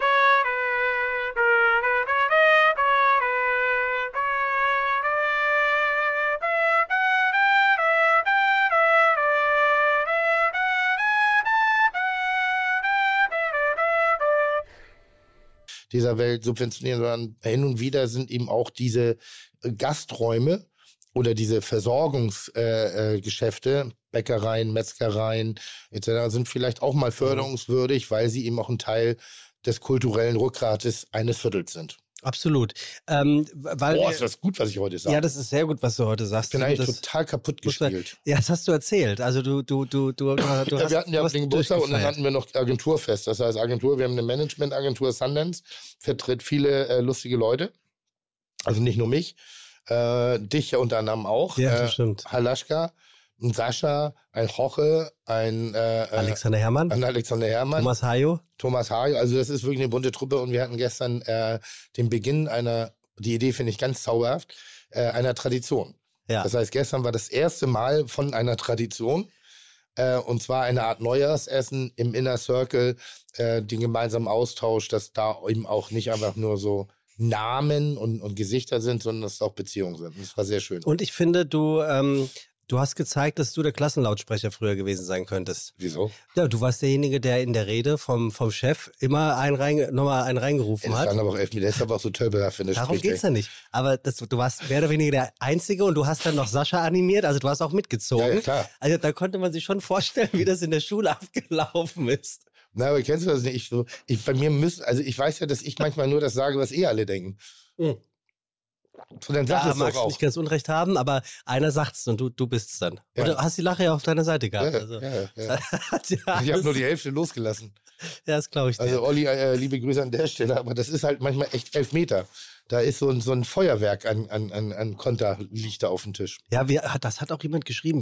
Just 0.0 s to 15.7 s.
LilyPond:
\new Staff \with { instrumentName = "trumpet" } { \time 4/4 \tempo 4 = 131 cis''4 b'2 ais'4 | b'8 cis''8 dis''4 cis''4 b'4~ | b'4 cis''2 d''4~ | d''2 e''4 fis''4 |
g''4 e''4 g''4 e''4 | d''2 e''4 fis''4 | gis''4 a''4 fis''2 | g''4 e''8 d''8 e''4 d''4 | }